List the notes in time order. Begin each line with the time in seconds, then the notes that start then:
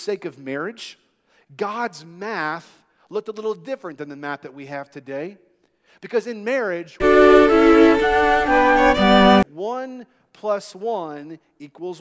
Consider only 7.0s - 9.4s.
7.00 D4 F#4 A4 D5
7.48 C#4 E4 E5
7.99 D4 F#5
8.46 B3 B4 G5
8.76 C#5
8.94 G3 B3 D5 F#5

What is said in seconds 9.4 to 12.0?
one plus one equals